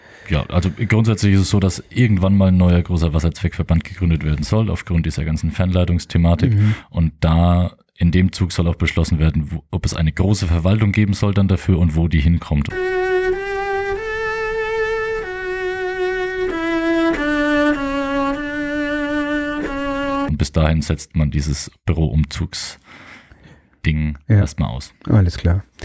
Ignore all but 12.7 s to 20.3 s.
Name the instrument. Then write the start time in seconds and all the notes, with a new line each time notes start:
cello
12.71 F#4
13.33 G4
13.96 A4
15.22 F#4
16.50 E4
17.16 D4
17.74 C#4
18.34 D4
19.66 C#4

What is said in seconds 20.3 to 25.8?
Und bis dahin setzt man dieses Büroumzugsding Ja. erstmal aus. Alles klar.